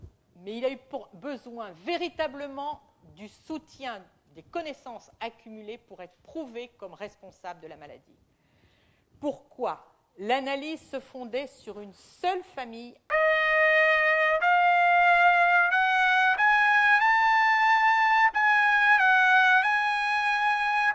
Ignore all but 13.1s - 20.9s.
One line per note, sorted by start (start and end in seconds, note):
13.10 14.40 D#5
14.40 15.71 F5
15.71 16.36 F#5
16.37 17.00 G#5
17.00 18.30 A5
18.34 18.99 G#5
18.99 19.62 F#5
19.62 20.93 G#5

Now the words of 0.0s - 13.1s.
mais il a eu besoin véritablement du soutien des connaissances accumulées pour être prouvé comme responsable de la maladie. Pourquoi L'analyse se fondait sur une seule famille